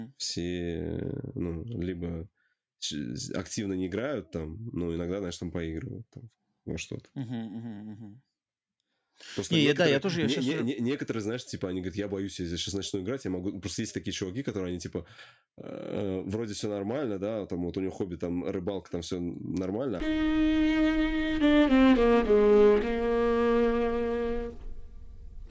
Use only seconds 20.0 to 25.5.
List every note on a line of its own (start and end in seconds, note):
20.00 21.40 D#4
21.40 21.68 D4
21.68 21.96 C4
21.96 22.24 A#3
22.25 22.81 G#3
22.82 24.50 A#3